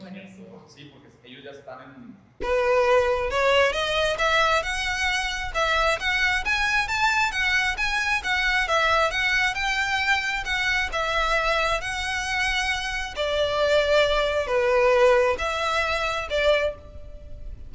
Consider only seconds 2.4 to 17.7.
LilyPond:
\new Staff \with { instrumentName = "violin" } { \time 4/4 \tempo 4 = 134 b'2 cis''4 dis''4 | e''4 fis''2 e''4 | fis''4 gis''4 a''4 fis''4 | gis''4 fis''4 e''4 fis''4 |
g''2 fis''4 e''4~ | e''4 fis''2. | d''2. b'4~ | b'4 e''2 d''4 | }